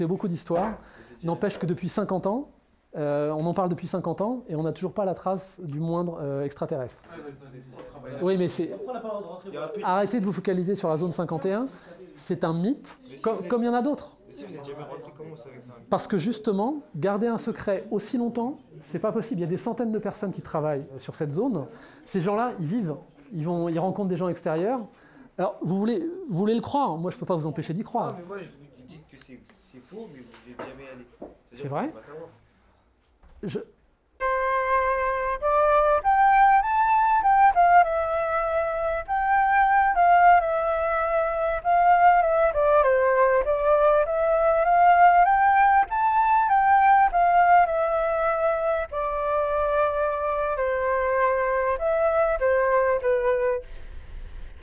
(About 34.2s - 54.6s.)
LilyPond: \new Staff \with { instrumentName = "flute" } { \time 4/4 \tempo 4 = 99 c''2 d''4 g''4 | a''4 g''8 f''8 e''2 | g''4. f''8. e''4.~ e''16~ | e''16 f''4 e''8 d''8 c''4 d''8.~ |
d''16 e''4 f''4 g''4 a''8.~ | a''16 g''4 f''4 e''4.~ e''16~ | e''16 d''2~ d''8. c''4~ | c''4 e''4 c''4 b'4 | }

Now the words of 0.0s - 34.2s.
beaucoup d'histoires. N'empêche que depuis 50 ans, euh, on en parle depuis 50 ans et on n'a toujours pas la trace du moindre euh, extraterrestre. Oui, mais c'est. Arrêtez de vous focaliser sur la zone 51. C'est un mythe, comme comme il y en a d'autres. Mais si vous êtes jamais rentré, comment vous savez que c'est un Parce que justement, garder un secret aussi longtemps, c'est pas possible. Il y a des centaines de personnes qui travaillent sur cette zone. Ces gens-là, ils vivent, ils, vont, ils rencontrent des gens extérieurs. Alors, vous voulez, vous voulez le croire Moi, je peux pas vous empêcher d'y Ah, croire. mais moi, je vous dis que c'est faux, mais vous êtes jamais allé. C'est vrai pas. Je-